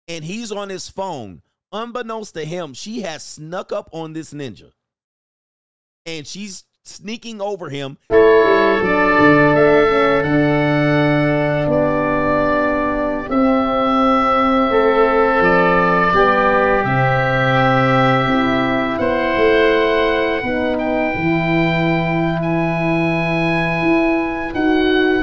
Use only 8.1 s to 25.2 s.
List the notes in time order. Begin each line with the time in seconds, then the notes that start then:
8.10 A3 E4 A4 C#5
8.44 G3
8.81 F#3 D4 D5
9.19 D3
9.53 A3 E5
9.89 C#4
10.23 D3 D4 F#5
11.66 B3 G4 D5
13.29 C4 E5
14.70 A3 A4
15.40 F3 D5
16.12 G3 B3 G4
16.84 C3 C4 E5
18.26 C4 E4
18.98 B3 C5 F#5
19.36 A3
20.41 B3 D#4 B4
20.78 G5
21.14 E3 E4
22.42 G#5
23.82 E4
24.53 D#4 F#4 F#5